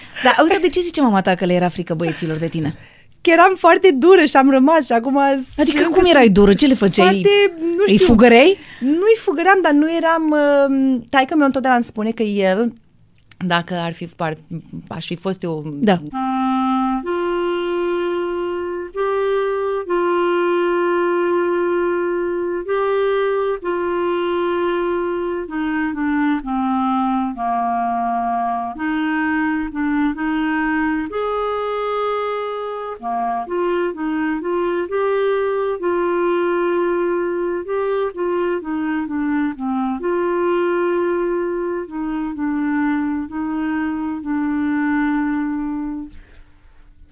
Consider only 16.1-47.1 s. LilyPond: \new Staff \with { instrumentName = "clarinet" } { \time 4/4 \tempo 4 = 64 c'4 f'2 g'4 | f'2. g'4 | f'2 dis'8 d'8 c'4 | ais4. dis'4 d'8 dis'4 |
gis'2 ais8 f'8 dis'8 f'8 | g'4 f'2 g'8 f'8 | dis'8 d'8 c'8 f'2 dis'8 | d'4 dis'4 d'2 | }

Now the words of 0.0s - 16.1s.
Dar auzi, de ce zice mama ta că le era frică băieților de tine? Că eram foarte dură și am rămas și acum... Adică și încă cum sunt erai dură? Ce le făceai? Foarte, nu Îi știu. fugărei? Nu-i fugăream, dar nu eram... Uh, taică meu întotdeauna îmi spune că el dacă ar fi, ar, aș fi fost eu Da.